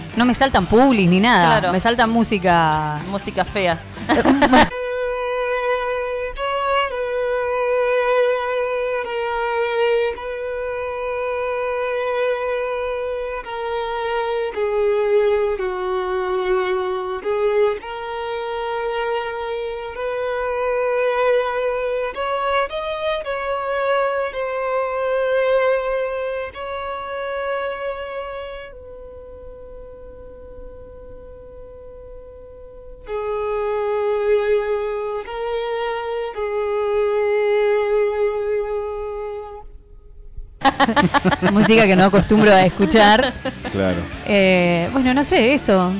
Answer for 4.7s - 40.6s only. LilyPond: \new Staff \with { instrumentName = "violin" } { \time 4/4 \tempo 4 = 55 b'4. cis''8 b'2 | ais'4 b'2. | ais'4 gis'4 fis'4. gis'8 | ais'2 b'2 |
cis''8 dis''8 cis''4 c''2 | cis''2 b'2~ | b'2 gis'2 | ais'4 gis'2. | }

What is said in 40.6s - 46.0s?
música que no acostumbro a escuchar. Claro. Eh, bueno, no sé, eso.